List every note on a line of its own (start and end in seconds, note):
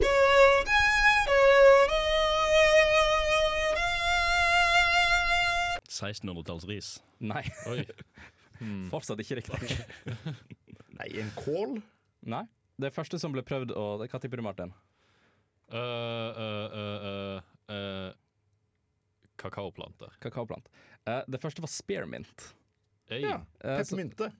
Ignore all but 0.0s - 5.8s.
0.02 0.64 C#5
0.66 1.26 G#5
1.26 1.88 C#5
1.88 3.75 D#5
3.75 5.78 F5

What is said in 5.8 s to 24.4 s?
1600-tallsris. Nei, Oi. fortsatt ikke riktig. Nei, en kål? Nei. Det første som ble prøvd å Hva tipper du, Martin? Uh, uh, uh, Kakaoplanter. Kakaoplant. Eh, det første var spearmint. Hey. Ja. Eh, Peppermynte.